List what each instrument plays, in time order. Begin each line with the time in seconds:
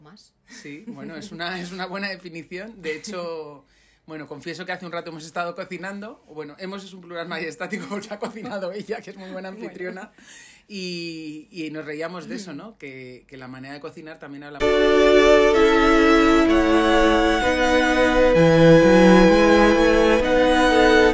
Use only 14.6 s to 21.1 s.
14.60 cello D4, viola F#4, violin A4 D5
15.53 cello C#4, viola E4, violin E5
16.46 cello A3, violin C#5 F#5
17.42 cello B3, viola D#4, violin B4
18.34 cello E3, viola E4, violin G#5
18.84 cello F#3
19.28 cello G#3
19.75 cello A3
20.20 cello B3, viola D#4, violin F#5
20.69 violin A4